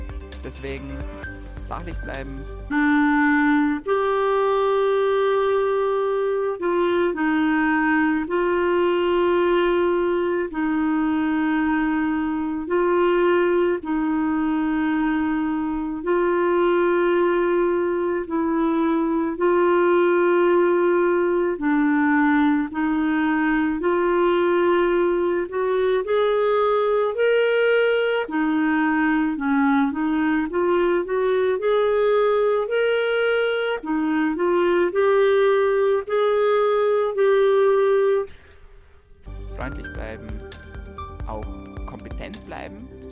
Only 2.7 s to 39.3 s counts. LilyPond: \new Staff \with { instrumentName = "clarinet" } { \time 4/4 \tempo 4 = 54 d'4 g'2~ g'8 f'8 | dis'4 f'2 dis'4~ | dis'4 f'4 dis'2 | f'2 e'4 f'4~ |
f'4 d'4 dis'4 f'4~ | f'8 fis'8 gis'4 ais'4 dis'4 | cis'8 dis'8 f'8 fis'8 gis'4 ais'4 | dis'8 f'8 g'4 gis'4 g'4 | }